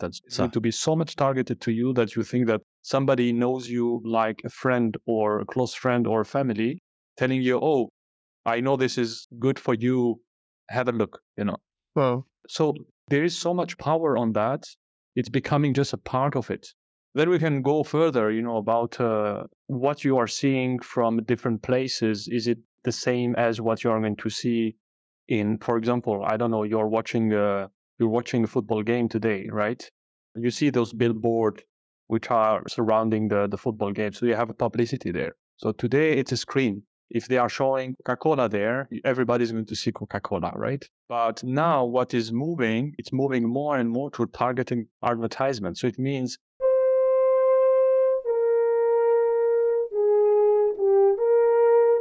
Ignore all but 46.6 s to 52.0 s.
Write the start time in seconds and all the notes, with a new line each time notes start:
46.60 C5
48.25 A#4
49.91 G#4
50.77 G4
51.18 A#4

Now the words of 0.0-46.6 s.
It's صح. going to be so much targeted to you that you think that somebody knows you like a friend or a close friend or family, telling you, "Oh, I know this is good for you. Have a look." You know. Wow. So there is so much power on that. It's becoming just a part of it. Then we can go further, you know, about uh, what you are seeing from different places. Is it the same as what you are going to see in, for example, I don't know, you're watching uh, you're watching a football game today, right? You see those billboard which are surrounding the, the football game. So you have a publicity there. So today it's a screen. If they are showing Coca-Cola there, everybody's going to see Coca-Cola, right? But now what is moving, it's moving more and more to targeting advertisement. So it means